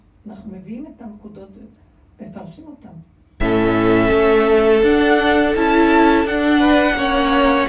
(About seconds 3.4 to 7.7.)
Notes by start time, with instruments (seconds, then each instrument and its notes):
3.40 cello A2, viola C#4, violin A4 E5
4.11 cello A3
4.82 cello D4, viola D4, violin F#5
5.55 cello C#4, viola E4, violin A5
6.25 cello D4, viola D4, violin F#5
6.59 violin B4
6.93 cello A#3, viola C#4, violin C#5